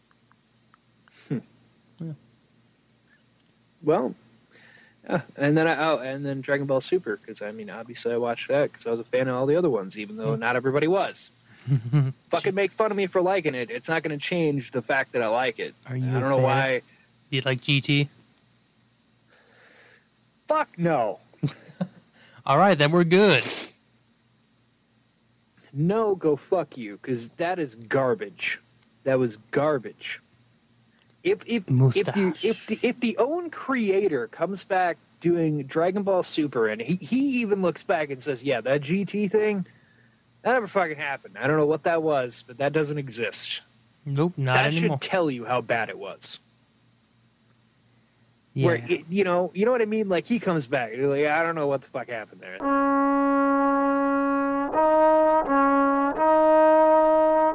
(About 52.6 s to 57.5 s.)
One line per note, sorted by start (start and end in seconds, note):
52.60 54.72 C#4
54.74 55.44 D#4
55.45 56.15 C#4
56.16 57.54 D#4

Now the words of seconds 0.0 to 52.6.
Hmm. Yeah. well, yeah. and then I oh, and then Dragon Ball Super because I mean obviously I watched that because I was a fan of all the other ones, even though not everybody was. Fucking make fun of me for liking it. It's not going to change the fact that I like it. Are you? I don't know fan? why. Do you like GT? Fuck no. All right, then we're good. No, go fuck you, because that is garbage. That was garbage. If if if the if the if the own creator comes back doing Dragon Ball Super and he, he even looks back and says, "Yeah, that GT thing, that never fucking happened. I don't know what that was, but that doesn't exist." Nope, not that anymore. That should tell you how bad it was. Yeah, Where y- you know, you know what I mean? Like he comes back, you're like, I don't know what the fuck happened there.